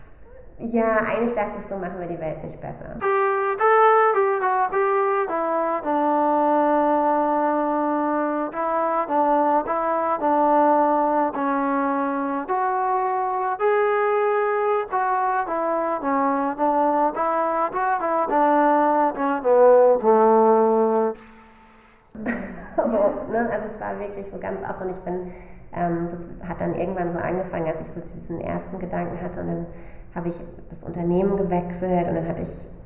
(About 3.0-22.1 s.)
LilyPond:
\new Staff \with { instrumentName = "trombone" } { \time 4/4 \tempo 4 = 106 g'4 a'4 g'8 fis'8 g'4 | e'4 d'2.~ | d'4.~ d'16 e'4 d'4 e'16~ | e'8. d'2 cis'4~ cis'16~ |
cis'8. fis'2 gis'4~ gis'16~ | gis'4 fis'4 e'4 cis'4 | d'4 e'4 fis'8 e'8 d'4~ | d'8 cis'8 b4 a2 | }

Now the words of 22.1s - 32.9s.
Mhm. so, ne? Also es war wirklich so ganz oft und ich bin, ähm, das hat dann irgendwann so angefangen, als ich so diesen ersten Gedanken hatte und dann habe ich das Unternehmen gewechselt und dann hatte ich,